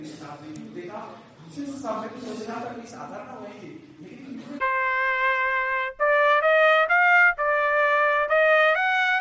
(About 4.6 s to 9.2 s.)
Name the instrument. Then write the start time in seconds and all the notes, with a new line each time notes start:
trumpet
4.60 C5
5.99 D5
6.41 D#5
6.88 F5
7.37 D5
8.28 D#5
8.75 F#5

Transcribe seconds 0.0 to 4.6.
साथ नहीं देखा, हमसे सामने की सोचना था कि साधारण लेकिन